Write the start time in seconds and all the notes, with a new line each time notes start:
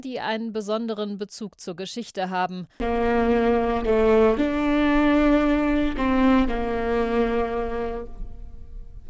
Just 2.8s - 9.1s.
2.80 A#3
3.85 A3
4.37 D4
5.96 C4
6.48 A#3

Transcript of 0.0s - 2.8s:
die einen besonderen Bezug zur Geschichte haben,